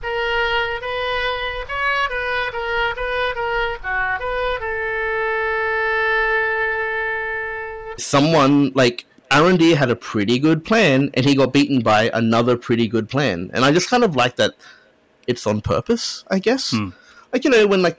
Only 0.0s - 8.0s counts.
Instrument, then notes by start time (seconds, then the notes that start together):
oboe
0.02 A#4
0.81 B4
1.68 C#5
2.09 B4
2.53 A#4
2.96 B4
3.35 A#4
3.83 F#4
4.19 B4
4.59 A4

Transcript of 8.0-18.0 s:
someone, like, Arondir had a pretty good plan and he got beaten by another pretty good plan. And I just kind of like that it's on purpose, I guess. Hmm. Like, you know, when, like,